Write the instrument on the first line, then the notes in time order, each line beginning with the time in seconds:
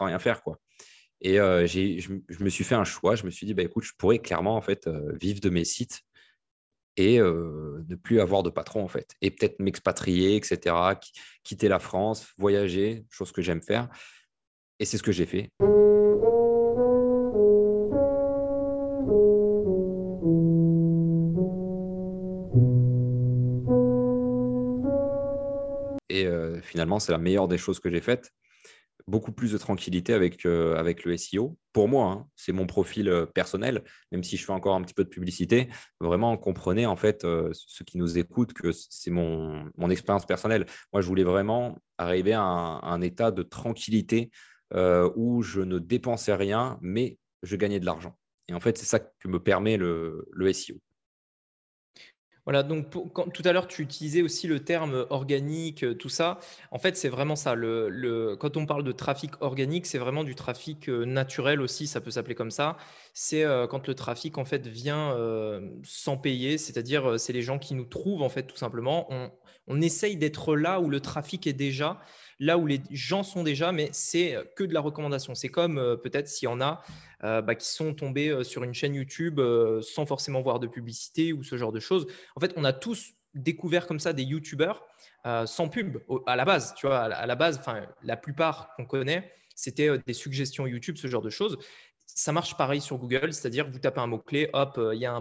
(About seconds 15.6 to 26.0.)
tuba
15.60 G#3
16.20 A#3
16.75 B3
17.32 G#3
17.91 C#4
19.07 G#3
19.64 F#3
20.22 E3
21.35 F#3
22.53 B2
23.67 B3
24.83 C#4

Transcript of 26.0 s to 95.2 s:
Et euh, finalement, c'est la meilleure des choses que j'ai faites. Beaucoup plus de tranquillité avec, euh, le SEO. Pour moi, hein, c'est mon profil euh, personnel, même si je fais encore un petit peu de publicité. Vraiment, comprenez en fait, ceux qui nous écoutent, que c'est mon, expérience personnelle. Moi, je voulais vraiment arriver à un, état de tranquillité où je ne dépensais rien, mais je gagnais de l'argent. Et en fait, c'est ça que me permet le SEO. Voilà, donc tout à l'heure, tu utilisais aussi le terme organique, euh, tout ça. En fait, c'est vraiment ça. Le, quand on parle de trafic organique, c'est vraiment du trafic euh, naturel aussi, ça peut s'appeler comme ça. C'est euh, quand le trafic, en fait, vient sans payer, c'est-à-dire c'est les gens qui nous trouvent, en fait, tout simplement. On, on essaye d'être là où le trafic est déjà là où les gens sont déjà, mais c'est que de la recommandation. C'est comme euh, peut-être s'il y en a euh, bah, qui sont tombés euh, sur une chaîne YouTube sans forcément voir de publicité ou ce genre de choses. En fait, on a tous découvert comme ça des YouTubeurs sans pub à la base. Tu vois, à la base, enfin, la plupart qu'on connaît, c'était des suggestions YouTube, ce genre de choses. Ça marche pareil sur Google, c'est-à-dire vous tapez un mot-clé, hop, il y a un